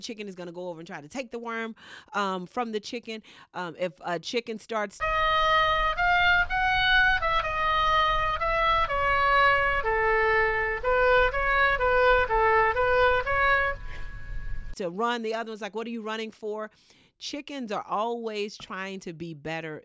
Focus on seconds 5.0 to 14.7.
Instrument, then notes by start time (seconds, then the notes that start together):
oboe
5.00 D#5
5.96 F5
6.49 F#5
7.21 E5
7.42 D#5
8.39 E5
8.88 C#5
9.83 A4
10.83 B4
11.32 C#5
11.79 B4
12.28 A4
12.74 B4
13.25 C#5